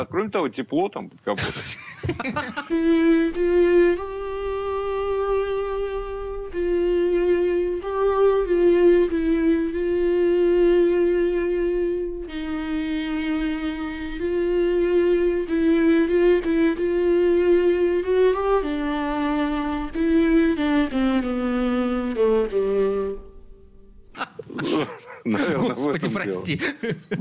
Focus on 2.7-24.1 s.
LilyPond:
\new Staff \with { instrumentName = "viola" } { \time 4/4 \tempo 4 = 94 e'4 f'4 g'2~ | g'2 f'2 | g'4 f'4 e'4 f'4~ | f'2. dis'4~ |
dis'2 f'2 | e'4 f'8 e'8 f'2 | fis'8 g'8 d'2 e'4 | d'8 c'8 b4. a8 g4 | }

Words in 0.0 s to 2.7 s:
А кроме того, тепло там под капотом.